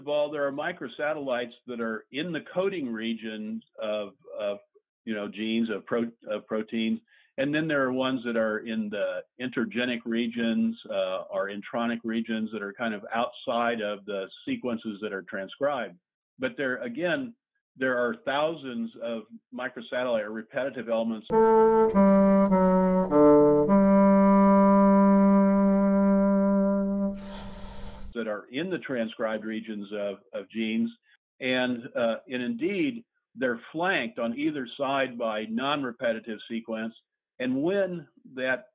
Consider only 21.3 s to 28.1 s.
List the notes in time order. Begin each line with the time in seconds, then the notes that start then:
21.30 A3
21.93 G3
22.49 F#3
23.09 D3
23.67 G3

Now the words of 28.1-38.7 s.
that are in the transcribed regions of, of genes, and uh, and indeed they're flanked on either side by non-repetitive sequence. And when that